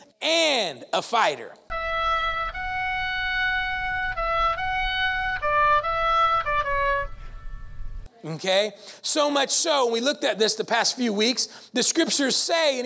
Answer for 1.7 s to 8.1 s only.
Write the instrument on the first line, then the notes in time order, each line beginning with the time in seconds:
oboe
1.70 E5
2.53 F#5
4.15 E5
4.56 F#5
5.41 D5
5.82 E5
6.44 D5
6.64 C#5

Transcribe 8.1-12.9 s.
Okay? So much so, we looked at this the past few weeks, the scriptures say in